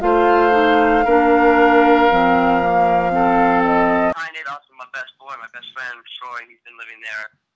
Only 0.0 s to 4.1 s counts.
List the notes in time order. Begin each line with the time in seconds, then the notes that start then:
0.00 A3 F4 C5 F5
0.51 D#4
1.04 A#3 D4 A#4
2.10 F3 C4
2.61 A#3
3.10 C4 A4
3.64 D#5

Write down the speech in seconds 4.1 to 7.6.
behind it. Also, my best boy, my best friend Troy. He's been living there.